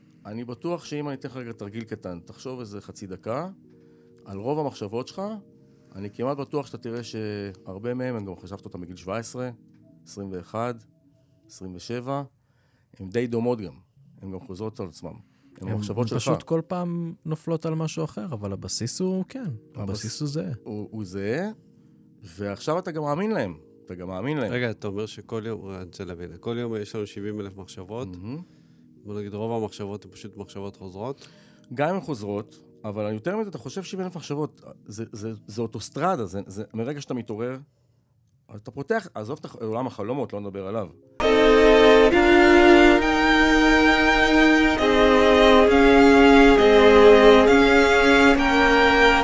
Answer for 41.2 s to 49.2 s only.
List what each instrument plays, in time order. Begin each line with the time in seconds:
41.20 cello C4, viola D#4, violin A4 D#5
42.11 cello D4, viola F4, violin A#4 F5
42.98 cello D#4, viola D#4, violin G5
44.77 cello C4, violin G#4 D#5
45.67 cello C#4, viola C#4, violin F5
46.57 viola G#3, cello C4, violin D#5
47.46 cello C#4, viola C#4, violin F5
48.35 cello A#3, violin A#4 G5